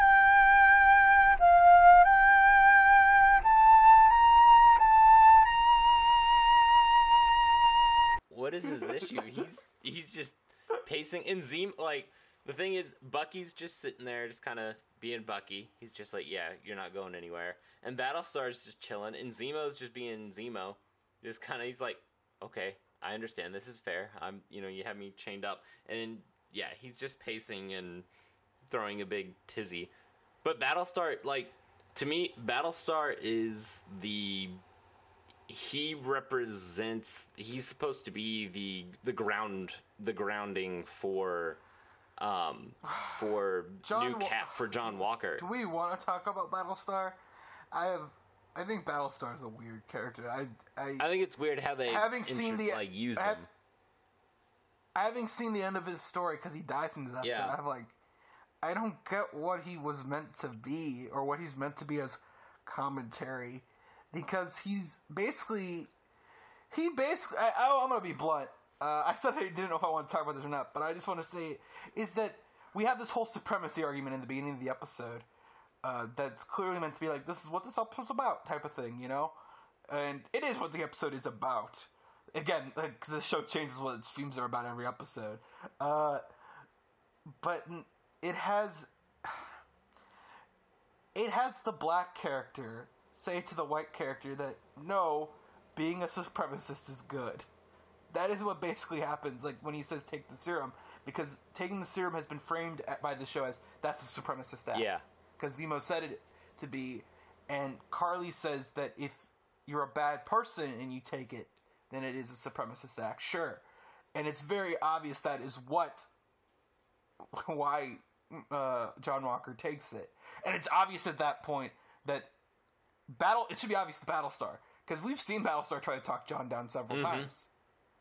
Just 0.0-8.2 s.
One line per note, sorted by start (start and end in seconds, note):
0.00 1.36 G5
1.39 2.04 F5
2.04 3.40 G5
3.43 4.09 A5
4.09 4.78 A#5
4.78 5.45 A5
5.45 8.17 A#5